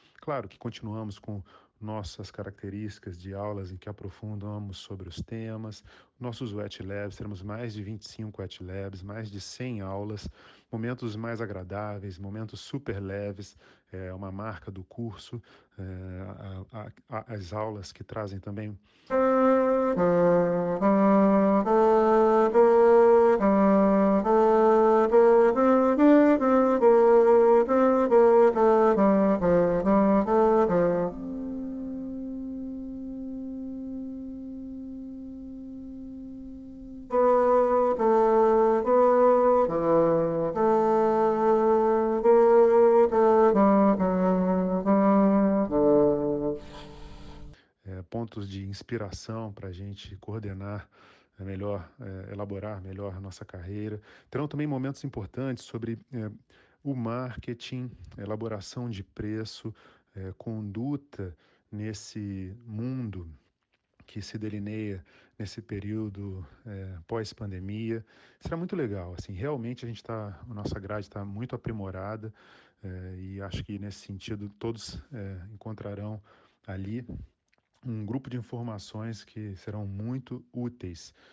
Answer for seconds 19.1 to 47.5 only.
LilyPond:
\new Staff \with { instrumentName = "bassoon" } { \time 4/4 \tempo 4 = 70 c'4 f4 g4 a4 | ais4 g4 a4 ais8 c'8 | d'8 c'8 ais4 c'8 ais8 a8 g8 | f8 g8 a8 f8 c'2~ |
c'1~ | c'4 b4 a4 b4 | e4 a2 ais4 | a8 g8 fis4 g4 d4 | }